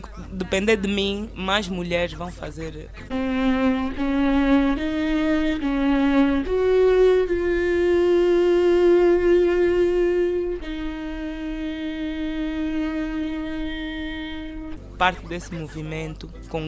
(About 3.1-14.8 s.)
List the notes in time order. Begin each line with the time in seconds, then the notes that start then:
3.10 C4
3.97 C#4
4.76 D#4
5.60 C#4
6.45 F#4
7.27 F4
10.60 D#4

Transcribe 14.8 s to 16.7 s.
parte desse movimento com